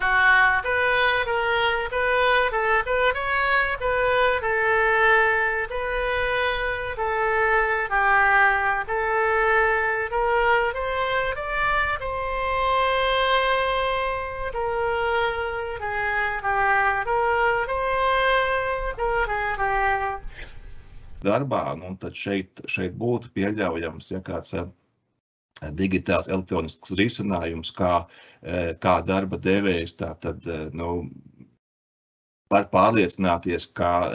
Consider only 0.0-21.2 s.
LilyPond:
\new Staff \with { instrumentName = "oboe" } { \time 4/4 \tempo 4 = 95 fis'4 b'4 ais'4 b'4 | a'8 b'8 cis''4 b'4 a'4~ | a'4 b'2 a'4~ | a'8 g'4. a'2 |
ais'4 c''4 d''4 c''4~ | c''2. ais'4~ | ais'4 gis'4 g'4 ais'4 | c''2 ais'8 gis'8 g'4 | }